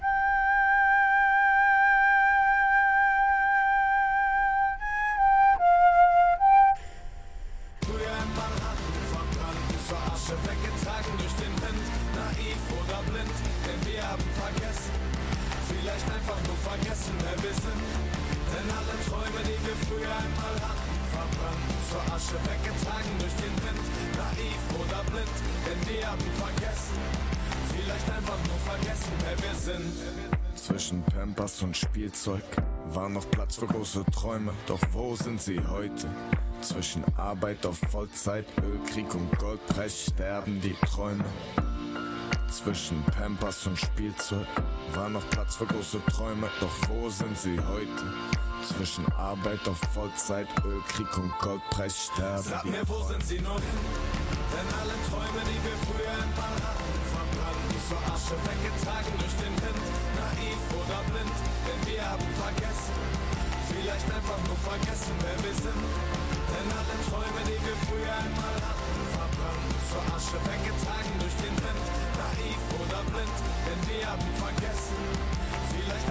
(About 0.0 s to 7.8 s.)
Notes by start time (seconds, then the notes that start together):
0.00 G5
4.79 G#5
5.17 G5
5.57 F5
6.38 G5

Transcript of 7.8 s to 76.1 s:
früher einmal hatten, verbrannten zur Asche, weggetragen durch den Wind. Naiv oder blind, denn wir haben vergessen. Vielleicht einfach nur vergessen, wer wir sind. Denn alle Träume, die wir früher einmal hatten, verbrannten zur Asche, weggetragen durch den Wind. Naiv oder blind, denn wir haben vergessen. Vielleicht einfach nur vergessen, wer wir sind. Zwischen Pampers und Spielzeug war noch Platz für große Träume. Doch wo sind sie heute? Zwischen Arbeit auf Vollzeit, Ölkrieg und Goldpreis sterben die Träume. Zwischen Pampers und Spielzeug war noch Platz für große Träume. Doch wo sind sie heute? Zwischen Arbeit auf Vollzeit, Ölkrieg und Goldpreis sterben Sag die mir, wo sind sie nun hin? Denn alle Träume, die wir früher einmal hatten, verbrannten zur Asche, weggetragen durch den Wind. Naiv oder blind, denn wir haben vergessen. Vielleicht einfach nur vergessen, wer wir sind. Denn alle Träume, die wir früher einmal hatten, verbrannten zur Asche, weggetragen durch den Wind. Naiv oder blind, denn wir haben vergessen. Vielleicht